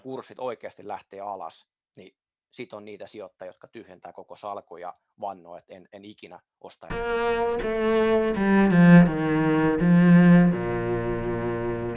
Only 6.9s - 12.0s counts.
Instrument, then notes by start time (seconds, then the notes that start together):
cello
6.90 A#3
7.62 A3
8.36 G3
8.70 F3
9.06 D#3
9.79 F3
10.51 A#2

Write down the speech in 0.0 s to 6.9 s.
kurssit oikeasti lähtee alas, niin sitten on niitä sijoittajia, jotka tyhjentää koko salku ja vannoo, että en, en ikinä osta